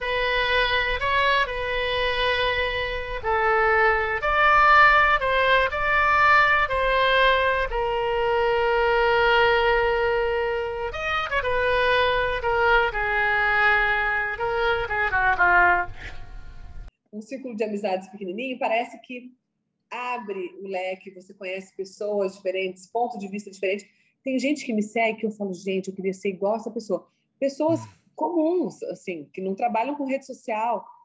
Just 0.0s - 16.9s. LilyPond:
\new Staff \with { instrumentName = "oboe" } { \time 4/4 \tempo 4 = 121 b'2 cis''4 b'4~ | b'2~ b'8 a'4.~ | a'8 d''2 c''4 d''8~ | d''4. c''2 ais'8~ |
ais'1~ | ais'2 dis''8. cis''16 b'4~ | b'4 ais'4 gis'2~ | gis'4 ais'4 gis'8 fis'8 f'4 | }